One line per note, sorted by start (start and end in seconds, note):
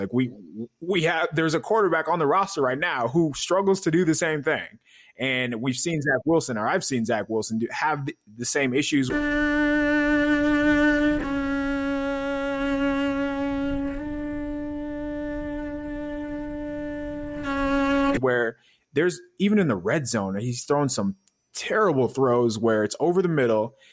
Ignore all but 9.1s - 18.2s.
9.10 11.19 D4
11.22 13.98 C#4
13.98 17.44 D4
17.44 18.14 C#4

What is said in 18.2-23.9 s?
where there's even in the red zone, he's thrown some terrible throws where it's over the middle.